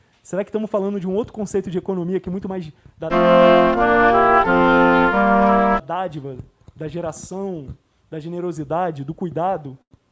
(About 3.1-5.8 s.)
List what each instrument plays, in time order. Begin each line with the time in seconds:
3.10 bassoon F3, clarinet A3, oboe C4, flute F4
3.73 bassoon A#2, clarinet A#3, oboe D4
4.10 oboe E4, flute G4
4.43 bassoon F3, clarinet C4, oboe F4, flute A4
5.10 bassoon G3, clarinet A#3, flute A#4
5.46 oboe E4